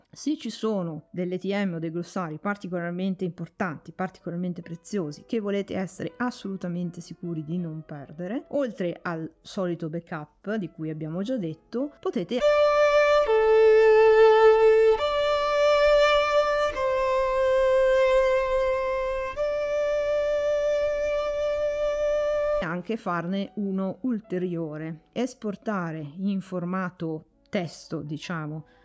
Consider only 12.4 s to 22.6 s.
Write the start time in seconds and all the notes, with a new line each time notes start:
12.40 D5
13.26 A4
14.98 D5
16.75 C5
19.36 D5